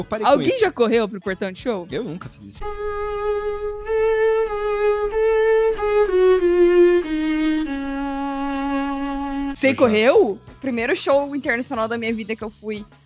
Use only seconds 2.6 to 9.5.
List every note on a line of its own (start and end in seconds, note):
2.61 3.86 G#4
3.86 4.47 A4
4.47 5.10 G#4
5.11 5.74 A4
5.77 6.08 G#4
6.08 6.39 F#4
6.39 7.02 F4
7.03 7.65 D#4
7.65 9.55 C#4